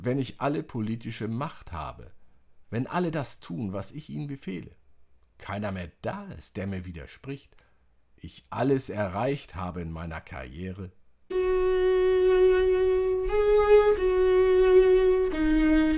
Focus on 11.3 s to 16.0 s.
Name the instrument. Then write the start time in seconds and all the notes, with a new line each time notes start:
viola
11.30 F#4
13.28 G#4
13.97 F#4
15.32 D#4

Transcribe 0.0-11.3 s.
wenn ich alle politische Macht habe, wenn alle das tun, was ich ihnen befehle, keiner mehr da ist, der mir widerspricht, ich alles erreicht habe in meiner Karriere,